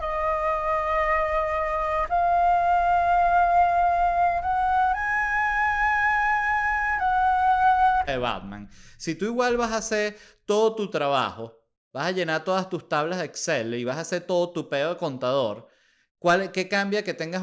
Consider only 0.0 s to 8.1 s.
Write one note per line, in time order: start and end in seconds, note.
0.00 2.07 D#5
2.09 4.42 F5
4.42 4.93 F#5
4.93 6.99 G#5
6.99 8.02 F#5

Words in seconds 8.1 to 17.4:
de Batman, si tú igual vas a hacer todo tu trabajo, vas a llenar todas tus tablas de Excel y vas a hacer todo tu pedo de contador, ¿cuál, ¿qué cambia que tengas